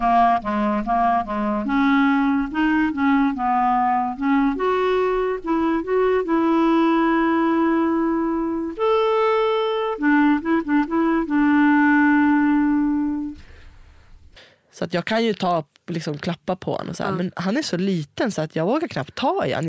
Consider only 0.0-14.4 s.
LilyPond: \new Staff \with { instrumentName = "clarinet" } { \time 4/4 \tempo 4 = 144 ais4 gis4 ais4 gis4 | cis'2 dis'4 cis'4 | b2 cis'4 fis'4~ | fis'4 e'4 fis'4 e'4~ |
e'1~ | e'4 a'2. | d'4 e'8 d'8 e'4 d'4~ | d'1 | }